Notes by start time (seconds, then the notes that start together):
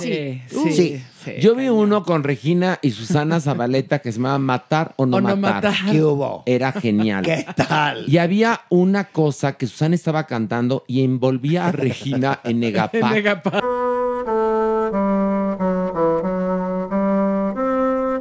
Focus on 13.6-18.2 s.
13.60 B3
14.25 A3
14.91 G3
15.58 F#3
15.93 E3
16.21 F#3
16.89 G3
17.54 C4